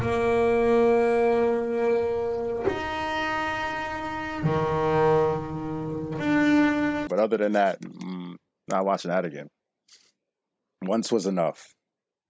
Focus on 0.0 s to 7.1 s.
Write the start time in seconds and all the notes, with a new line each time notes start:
0.00 A#3
2.67 D#4
4.43 D#3
6.19 D4